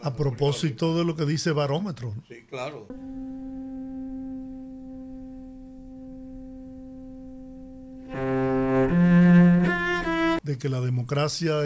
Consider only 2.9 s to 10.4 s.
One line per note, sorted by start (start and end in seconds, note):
2.90 8.14 C4
8.14 8.89 C3
8.89 9.64 F3
9.66 10.04 F4
10.04 10.39 E4